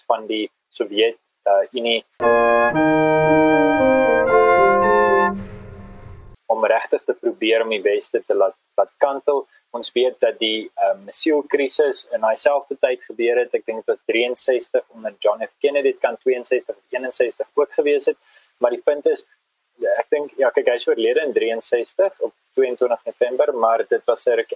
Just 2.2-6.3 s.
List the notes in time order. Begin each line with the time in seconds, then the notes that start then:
2.20 A#3 F4 D5 G#5
2.70 D#3 D#4 A#4 G5
3.26 D#4
3.52 D4
3.76 C4 C5
4.05 A#3
4.26 A3 F4 F5
4.57 G3
4.81 G#3 A5
5.07 G3